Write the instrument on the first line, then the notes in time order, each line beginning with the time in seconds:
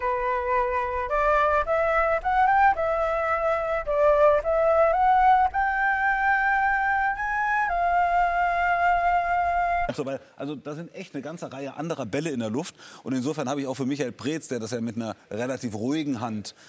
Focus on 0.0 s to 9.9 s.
flute
0.00 B4
1.09 D5
1.65 E5
2.22 F#5
2.46 G5
2.75 E5
3.86 D5
4.43 E5
4.92 F#5
5.52 G5
7.16 G#5
7.68 F5